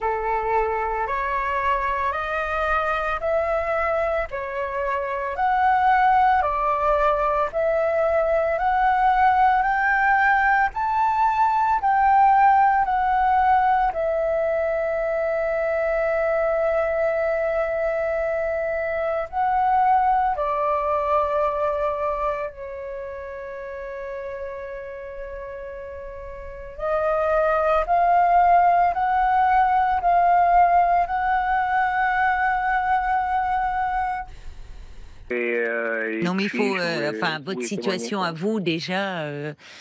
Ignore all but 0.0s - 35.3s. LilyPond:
\new Staff \with { instrumentName = "flute" } { \time 4/4 \tempo 4 = 56 a'4 cis''4 dis''4 e''4 | cis''4 fis''4 d''4 e''4 | fis''4 g''4 a''4 g''4 | fis''4 e''2.~ |
e''2 fis''4 d''4~ | d''4 cis''2.~ | cis''4 dis''4 f''4 fis''4 | f''4 fis''2. | }